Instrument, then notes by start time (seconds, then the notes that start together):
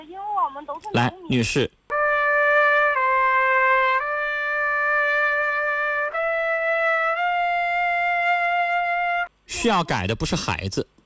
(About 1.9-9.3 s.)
trumpet
1.90 D5
2.95 C5
4.00 D5
6.13 E5
7.15 F5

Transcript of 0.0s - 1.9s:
因为我们都是来女士，